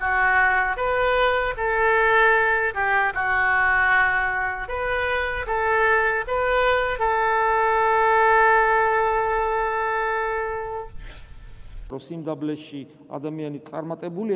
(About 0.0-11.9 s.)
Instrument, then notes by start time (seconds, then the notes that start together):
oboe
0.00 F#4
0.76 B4
1.57 A4
2.74 G4
3.14 F#4
4.68 B4
5.47 A4
6.27 B4
6.99 A4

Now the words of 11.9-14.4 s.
რომ სიმდაბლეში ადამიანი წარმატებული